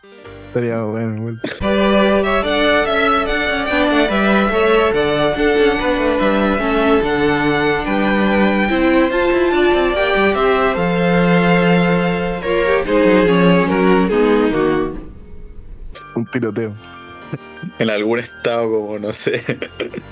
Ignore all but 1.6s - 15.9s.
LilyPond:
<<
  \new Staff \with { instrumentName = "violin" } { \time 4/4 \tempo 4 = 144 d''4. e''8 fis''4 e''4 | fis''4 g''8 fis''8 e''2 | fis''2. e''4~ | e''4 fis''2 g''4~ |
g''2 a''2 | g''4 e''4 f''2~ | f''2 cis''4 c''4 | cis''4 ais'4 gis'4 fis'4 | }
  \new Staff \with { instrumentName = "violin" } { \time 4/4 b'4. cis''8 d''4 e''4 | d''2. cis''4 | d''4 a'4 b'2 | a'2. b'4~ |
b'4 c''2 d''4~ | d''4 c''2.~ | c''2 f'8 g'8 gis'4~ | gis'4 fis'4 dis'2 | }
  \new Staff \with { instrumentName = "viola" } { \time 4/4 g'2 a'2~ | a'4 d'4 b'4 a'4~ | a'4 d'2. | cis'4 d'2.~ |
d'4 e'4 f'2 | g'2 a'2~ | a'2 ais'4 dis'4 | cis'2 b4 ais4 | }
  \new Staff \with { instrumentName = "cello" } { \time 4/4 g2 d'4 cis'4 | d'8 cis'8 b8 a8 g4 a4 | d4 d'8 cis'8 b8 a8 g4 | a4 d2 g4~ |
g4 c'4 f'8 e'8 d'8 c'8 | ais8 g8 c'4 f2~ | f2 ais4 gis8 fis8 | f4 fis4 gis4 dis4 | }
>>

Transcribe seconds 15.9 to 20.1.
un tiroteo. en algún estado como, no sé,